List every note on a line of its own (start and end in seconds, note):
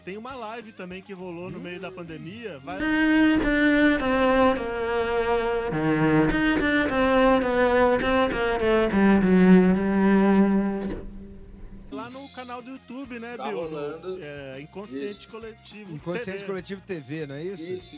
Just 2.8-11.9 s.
2.80 3.38 D#4
3.42 4.00 D4
4.00 4.56 C4
4.56 5.71 A#3
5.72 6.29 D#3
6.30 6.59 D#4
6.59 6.88 D4
6.89 7.42 C4
7.42 7.99 B3
8.01 8.30 C4
8.31 8.59 A#3
8.59 8.88 A3
8.92 9.21 G3
9.22 9.74 F#3
9.74 10.90 G3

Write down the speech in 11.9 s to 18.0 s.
lá no Isso. canal do YouTube, né, Tá Bill? rolando. É, Inconsciente Isso. Coletivo. Inconsciente TV. Coletivo TV, não é isso? Isso,